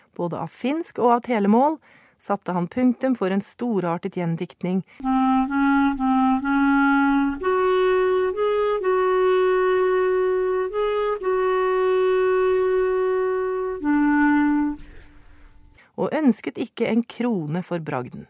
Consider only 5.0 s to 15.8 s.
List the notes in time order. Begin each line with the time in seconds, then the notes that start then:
5.00 C4
5.47 C#4
5.95 C4
6.40 C#4
7.40 F#4
8.32 G#4
8.80 F#4
10.69 G#4
11.20 F#4
13.80 D4